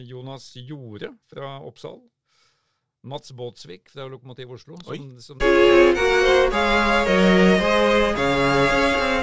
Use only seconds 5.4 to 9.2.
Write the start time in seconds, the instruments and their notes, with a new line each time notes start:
5.40 cello C#4, viola F4, violin G#4 C#5
5.68 cello C4
5.94 cello A#3, viola F#4, violin A#4 F#5
6.22 violin C5
6.50 cello G#3, viola G#4, violin C#5 F5
7.05 cello F#3, viola A#4, violin D#5
7.58 cello G#3, viola G#4, violin C5
8.15 cello C#3, violin C#5 F5
8.70 cello C#4
8.98 cello C4